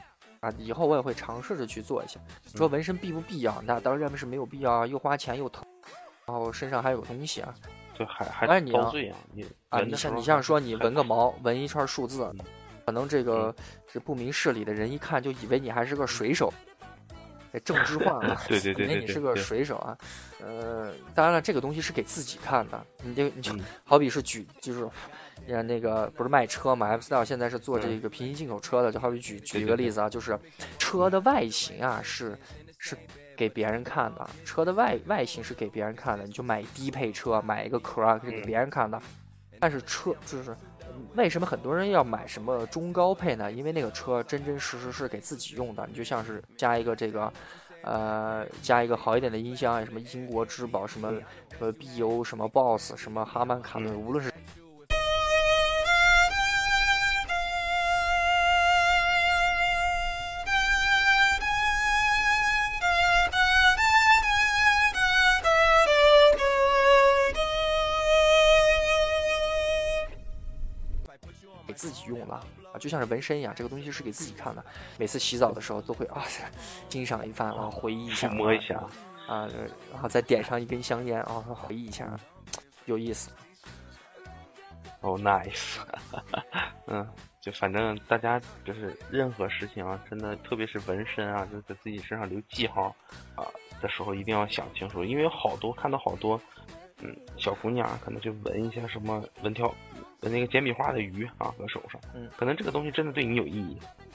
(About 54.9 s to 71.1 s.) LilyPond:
\new Staff \with { instrumentName = "violin" } { \time 4/4 \tempo 4 = 127 dis''2 f''4 g''4~ | g''4 f''2.~ | f''2.~ f''8. g''16~ | g''4.~ g''16 gis''2~ gis''16~ |
gis''8. f''4 fis''4 a''4 gis''16~ | gis''4~ gis''16 fis''4 e''4 d''8.~ | d''16 cis''2 dis''4.~ dis''16~ | dis''1 | }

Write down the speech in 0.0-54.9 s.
啊，以后我也会尝试着去做一下。说纹身必不必要？那当然是没有必要啊，又花钱又疼，然后身上还有东西啊，就还还遭罪啊！你啊，你像你像说你纹个毛，纹一串数字，可能这个这不明事理的人一看就以为你还是个水手。政治化嘛？对对对，因为你是个水手啊。呃，当然了，这个东西是给自己看的。你就你就好比是举，就是 呃那个不是卖车嘛？M Style 现在是做这个平行进口车的。就好比举举一个例子啊，就是车的外形啊是是给别人看的，车的外外形是给别人看的。你就买低配车，买一个壳啊是给别人看的。但是车就是。为什么很多人要买什么中高配呢？因为那个车真真实实是给自己用的。你就像是加一个这个，呃，加一个好一点的音箱，什么英国之宝，什么 什么 BO，什么 BOSS，什么哈曼卡顿，无论是